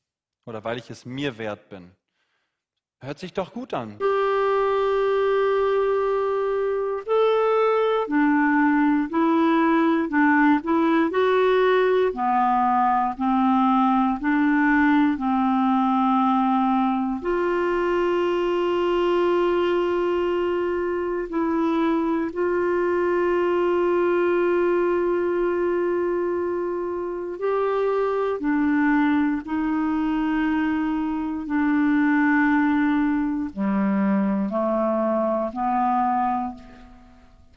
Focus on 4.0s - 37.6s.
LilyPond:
\new Staff \with { instrumentName = "clarinet" } { \time 4/4 \tempo 4 = 59 g'2. a'4 | d'4 e'4 d'8 e'8 fis'4 | b4 c'4 d'4 c'4~ | c'4 f'2.~ |
f'4 e'4 f'2~ | f'2. g'4 | d'4 dis'2 d'4~ | d'4 g4 a4 b4 | }